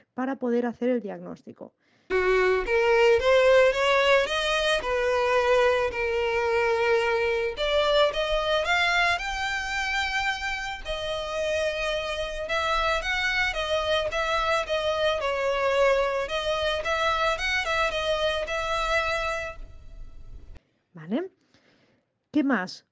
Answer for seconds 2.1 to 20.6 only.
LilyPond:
\new Staff \with { instrumentName = "violin" } { \time 4/4 \tempo 4 = 110 fis'4 ais'4 c''4 cis''4 | dis''4 b'2 ais'4~ | ais'2 d''4 dis''4 | f''4 g''2. |
dis''2. e''4 | fis''4 dis''4 e''4 dis''4 | cis''2 dis''4 e''4 | fis''8 e''8 dis''4 e''2 | }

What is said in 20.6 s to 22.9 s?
¿vale? ¿Qué más?